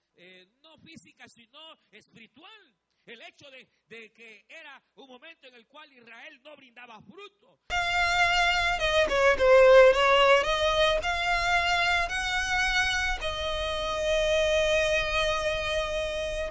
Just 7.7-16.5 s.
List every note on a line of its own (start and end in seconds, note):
7.70 8.79 F5
8.79 9.06 D#5
9.09 9.36 C#5
9.38 9.93 C5
9.93 10.43 C#5
10.43 10.98 D#5
11.02 12.08 F5
12.08 13.18 F#5
13.21 16.50 D#5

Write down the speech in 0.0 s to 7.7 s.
eh, no física, sino espiritual. El hecho de, de, que era un momento en el cual Israel no brindaba fruto.